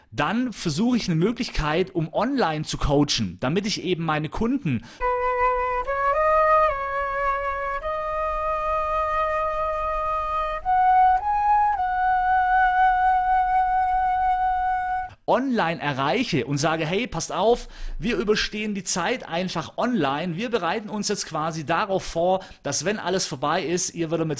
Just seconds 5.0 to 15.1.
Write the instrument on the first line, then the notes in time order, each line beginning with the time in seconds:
flute
5.00 B4
5.86 C#5
6.13 D#5
6.68 C#5
7.81 D#5
10.62 F#5
11.19 G#5
11.75 F#5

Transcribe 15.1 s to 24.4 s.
online erreiche und sage, hey, passt auf, wir überstehen die Zeit einfach online. Wir bereiten uns jetzt quasi darauf vor, dass wenn alles vorbei ist, ihr wieder mit